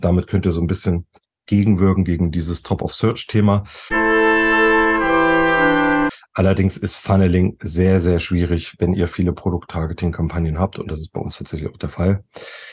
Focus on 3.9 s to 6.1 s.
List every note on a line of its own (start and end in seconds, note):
3.90 5.02 A3
3.90 5.57 E4
3.90 4.99 A4
3.90 6.09 C5
4.99 6.09 E3
4.99 6.09 G4
5.57 6.09 D4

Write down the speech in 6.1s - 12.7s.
Allerdings ist Funneling sehr, sehr schwierig, wenn ihr viele Produkt-Targeting-Kampagnen habt. Und das ist bei uns tatsächlich auch der Fall.